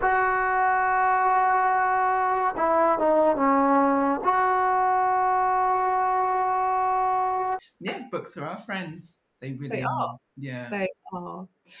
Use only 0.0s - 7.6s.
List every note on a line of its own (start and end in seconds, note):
0.01 2.55 F#4
2.56 2.98 E4
2.98 3.36 D#4
3.36 4.20 C#4
4.24 7.59 F#4